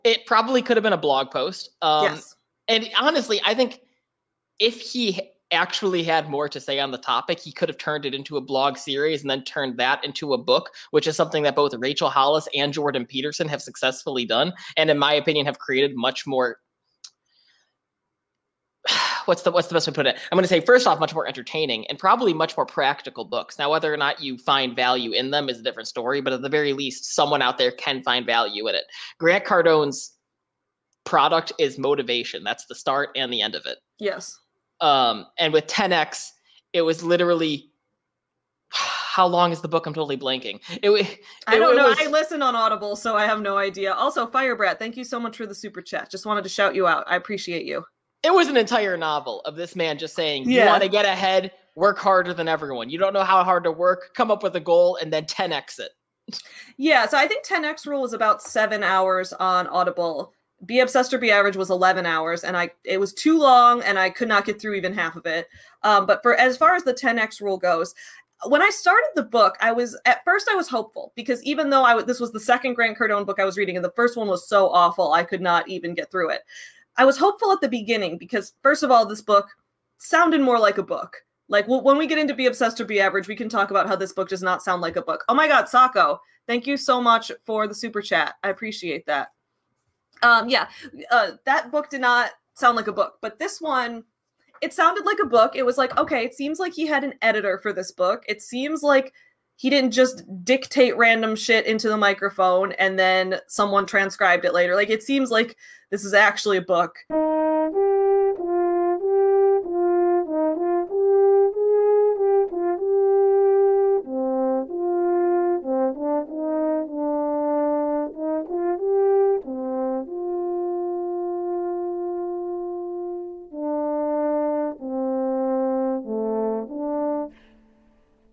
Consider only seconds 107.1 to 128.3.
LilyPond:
\new Staff \with { instrumentName = "horn" } { \time 4/4 \tempo 4 = 95 dis'4 g'4 f'4 g'4 | f'4 dis'8 f'8 g'4 gis'4 | g'8 f'8 g'2 c'4 | f'4. c'8 d'8 dis'4 d'8~ |
d'4. dis'8 f'8 g'4 c'8~ | c'8 f'2.~ f'8~ | f'2 d'2 | c'2 a4 d'4 | }